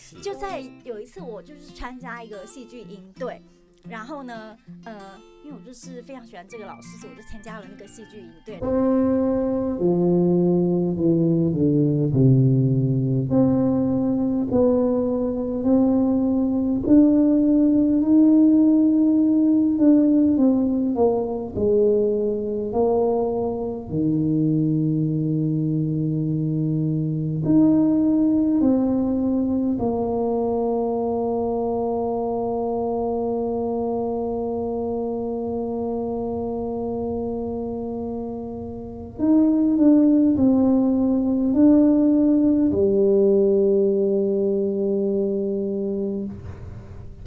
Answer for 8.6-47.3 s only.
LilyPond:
\new Staff \with { instrumentName = "tuba" } { \time 4/4 \tempo 4 = 51 c'4 f4 e8 d8 c4 | c'4 b4 c'4 d'4 | dis'4. d'8 c'8 ais8 gis4 | ais4 dis2. |
dis'4 c'4 ais2~ | ais1~ | ais2 dis'8 d'8 c'4 | d'4 g2. | }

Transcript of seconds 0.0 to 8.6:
就在有一次，我就是参加一个戏剧营队。然后呢，呃，因为我就是非常喜欢这个老师，所以我就参加了那个戏剧营队。